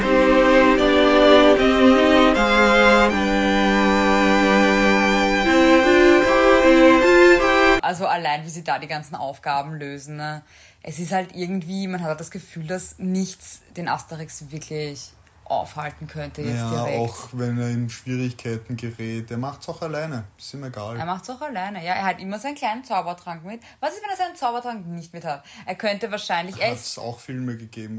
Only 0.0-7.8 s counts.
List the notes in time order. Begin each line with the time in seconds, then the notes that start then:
0.00 C4 D#4 G4 C5
0.77 B3 D4 D5
1.56 C4 D#5
1.94 D#4
2.32 G#3 G#4 C5 F5
3.08 G3 D4 G5
3.15 B4
5.44 C4 E4 C5
5.83 D4 F4
6.24 E4 G4
6.62 C4 E4
7.01 F4 A5
7.38 E4 G4 G5